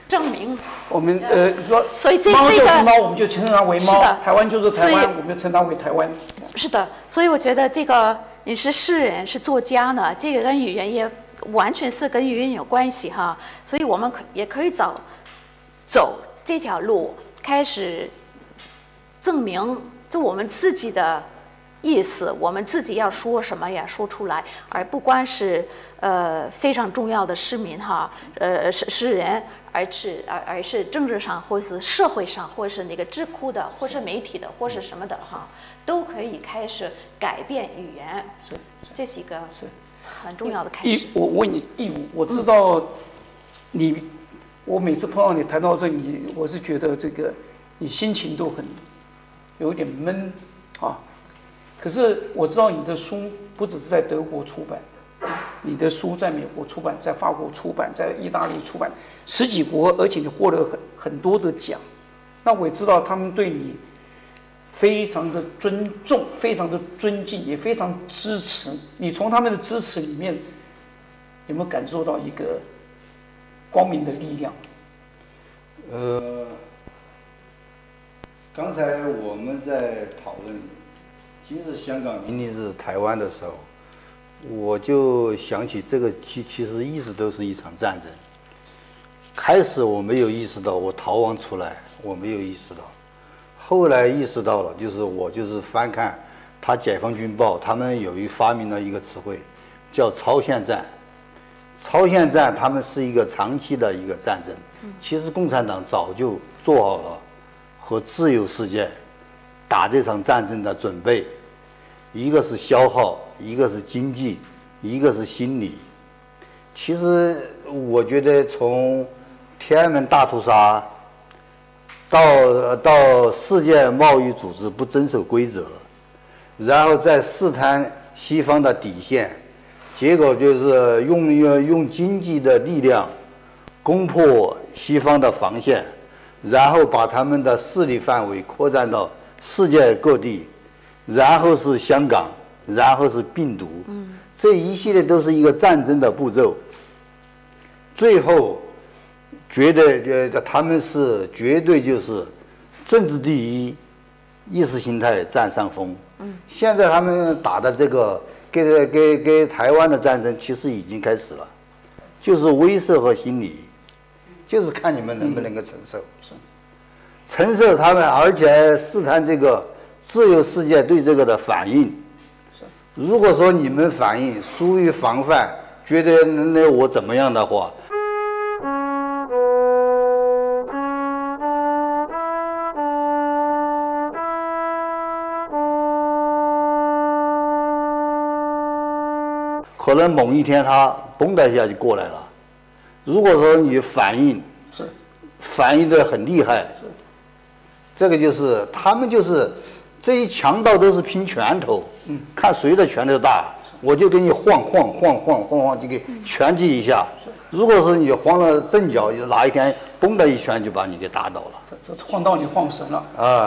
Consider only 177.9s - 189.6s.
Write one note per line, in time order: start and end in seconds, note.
177.90 178.59 G#4
178.61 179.28 C#4
179.28 180.66 B3
180.71 181.39 C#4
181.39 182.08 D4
182.09 182.74 E4
182.74 184.12 D4
184.14 185.49 E4
185.49 189.63 D4